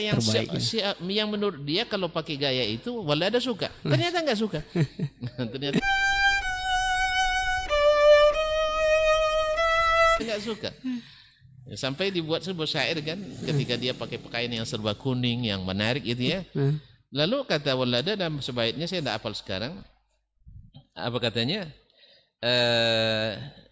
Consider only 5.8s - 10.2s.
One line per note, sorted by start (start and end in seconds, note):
5.80 6.41 G5
6.41 7.68 F#5
7.69 8.32 D5
8.33 9.56 D#5
9.56 10.19 E5